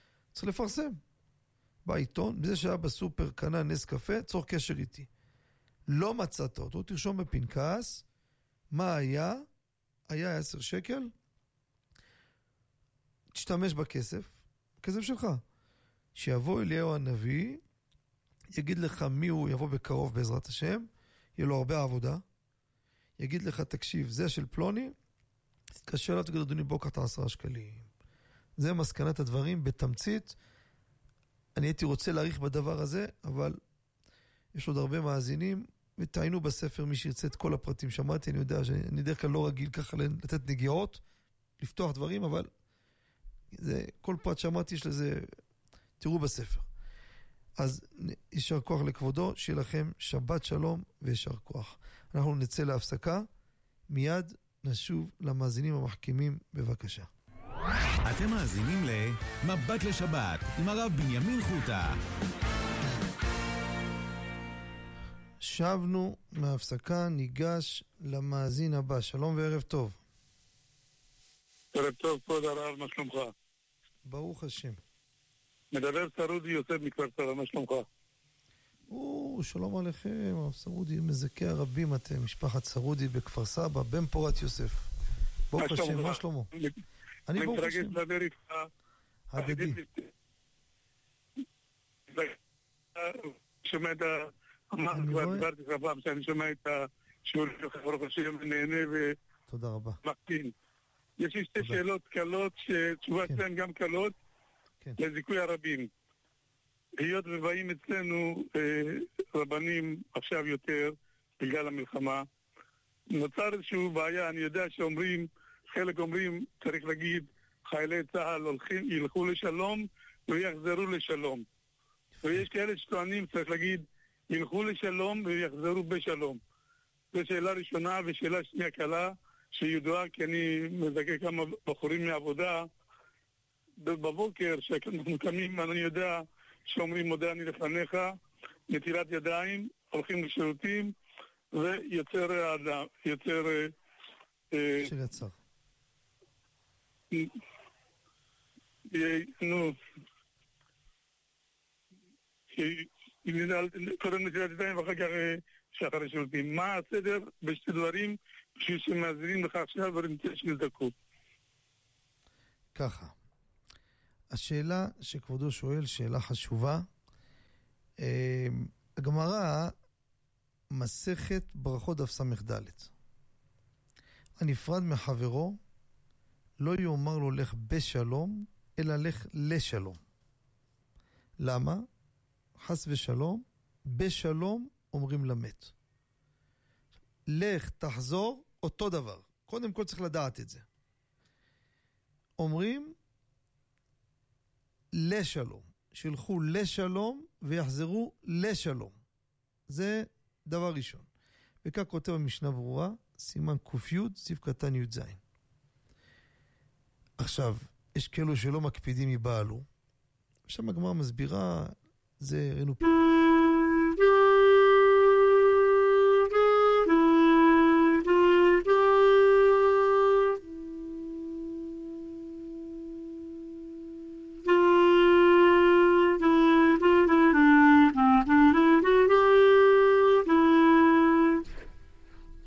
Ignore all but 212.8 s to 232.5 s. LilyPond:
\new Staff \with { instrumentName = "clarinet" } { \time 4/4 \tempo 4 = 103 e'2 g'2~ | g'2 gis'4 e'4~ | e'4 f'4 g'2~ | g'4 e'2.~ |
e'1 | f'2. e'4 | f'8 e'8 d'4 c'8 d'8 e'8 fis'8 | g'2 e'2 | }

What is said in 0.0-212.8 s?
צריך לפרסם. בעיתון, בזה שהיה בסופר, קנה נס קפה, צור קשר איתי. לא מצאת אותו, תרשום בפנקס, מה היה? היה עשר שקל, תשתמש בכסף, כסף שלך. שיבוא אליהו הנביא, יגיד לך מי הוא יבוא בקרוב בעזרת השם, יהיה לו הרבה עבודה, יגיד לך, תקשיב, זה של פלוני, תתקשר אליו, תגיד, אדוני, בוא קח את העשרה שקלים. זה מסקנת הדברים בתמצית. אני הייתי רוצה להאריך בדבר הזה, אבל יש עוד הרבה מאזינים, ותעיינו בספר מי שירצה את כל הפרטים. שמעתי, אני יודע שאני בדרך כלל לא רגיל ככה לתת נגיעות, לפתוח דברים, אבל זה, כל פרט שאמרתי יש לזה, תראו בספר. אז יישר כוח לכבודו, שיהיה לכם שבת שלום ויישר כוח. אנחנו נצא להפסקה, מיד נשוב למאזינים המחכימים, בבקשה. אתם מאזינים ל"מבט לשבת" עם הרב בנימין חוטה. שבנו מההפסקה, ניגש למאזין הבא. שלום וערב טוב. ערב טוב, כבוד הרב, מה שלומך? ברוך השם. מדבר סרודי יוסף מכפר סבא, מה שלומך? או, שלום עליכם, הרב סרודי, מזכה הרבים אתם, משפחת סרודי בכפר סבא, בן פורת יוסף. ברוך השם, מה שלמה? אני ברוך השם. אני מתרגש לדבר איתך. הדדי. שומע את ה... כבר דיברתי לך פעם שאני שומע את השיעורים שלך, ברוך השם, ונהנה ו... תודה רבה. מקטין. יש לי שתי שאלות קלות, שתשובה כן. שלהן גם קלות, כן. לזיכוי הרבים. היות ובאים אצלנו אה, רבנים עכשיו יותר, בגלל המלחמה, נוצר איזושהי בעיה, אני יודע שאומרים, חלק אומרים, צריך להגיד, חיילי צה"ל הולכים, ילכו לשלום ויחזרו לשלום. ויש כאלה שטוענים, צריך להגיד, ילכו לשלום ויחזרו בשלום. זו שאלה ראשונה, ושאלה שנייה קלה, שידועה כי אני מזכה כמה בחורים מעבודה. בבוקר, כשאנחנו קמים, אני יודע שאומרים מודה אני לפניך, נטילת ידיים, הולכים לשירותים, ויוצר האדם, יוצר... אה, של יצר. נו, קודם נטילת ידיים ואחר כך אה, שחר השירותים. מה הסדר בשתי דברים בשביל שמאזינים לך עכשיו ונמצא שנזדקו? ככה. השאלה שכבודו שואל, שאלה חשובה. אמ, הגמרא, מסכת ברכות דף ס"ד. הנפרד מחברו, לא יאמר לו לך בשלום, אלא לך לשלום. למה? חס ושלום, בשלום אומרים למת. לך, תחזור, אותו דבר. קודם כל צריך לדעת את זה. אומרים לשלום. שילכו לשלום ויחזרו לשלום. זה דבר ראשון. וכך כותב המשנה ברורה, סימן ק"י, סעיף קטן י"ז. עכשיו, יש כאלו שלא מקפידים מבעלו. שם הגמרא מסבירה, זה, ראינו